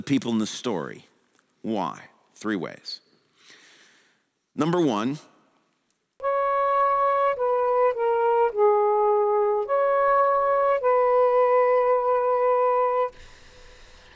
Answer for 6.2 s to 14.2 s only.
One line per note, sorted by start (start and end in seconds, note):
6.20 7.35 C#5
7.36 7.94 B4
7.94 8.51 A#4
8.52 9.66 G#4
9.66 10.80 C#5
10.80 13.11 B4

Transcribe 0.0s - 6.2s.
people in the story. Why? Three ways. Number one,